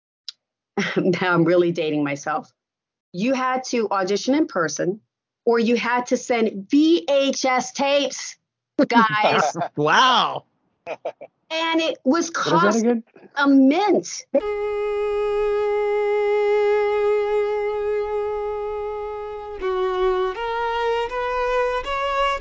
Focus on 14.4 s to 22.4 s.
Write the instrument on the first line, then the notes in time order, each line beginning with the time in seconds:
violin
14.40 G#4
19.61 F#4
20.35 A#4
21.09 B4
21.84 C#5